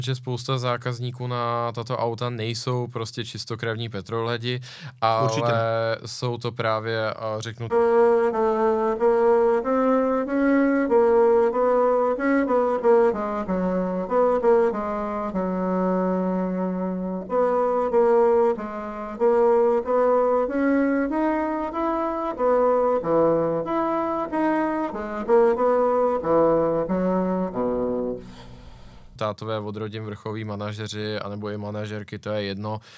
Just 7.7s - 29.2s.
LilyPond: \new Staff \with { instrumentName = "bassoon" } { \time 4/4 \tempo 4 = 94 ais4 a4 ais4 c'4 | cis'4 ais4 b4 cis'8 b8 | ais8 gis8 fis4 b8 ais8 gis4 | fis2. b4 |
ais4 gis4 ais4 b4 | cis'4 dis'4 e'4 b4 | e4 e'4 dis'4 gis8 ais8 | b4 e4 fis4 b,4 | }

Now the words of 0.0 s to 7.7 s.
že spousta zákazníků na tato auta nejsou prostě čistokrevní petroledi, ale Určitě. jsou to právě, řeknu